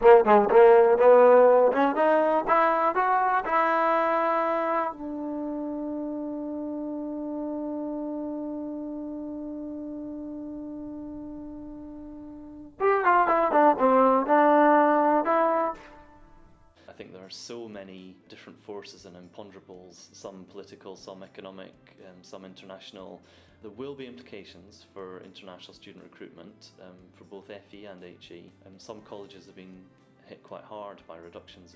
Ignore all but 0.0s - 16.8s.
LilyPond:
\new Staff \with { instrumentName = "trombone" } { \time 4/4 \tempo 4 = 122 ais8 gis8 ais4 b4. cis'8 | dis'4 e'4 fis'4 e'4~ | e'2 d'2~ | d'1~ |
d'1~ | d'1~ | d'2 g'8 f'8 e'8 d'8 | c'4 d'2 e'4 | }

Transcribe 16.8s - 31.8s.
I think there are so many different forces and imponderables, some political, some economic, um, some international. There will be implications for international student recruitment um, for both FE and HE. Um, some colleges have been hit quite hard by reductions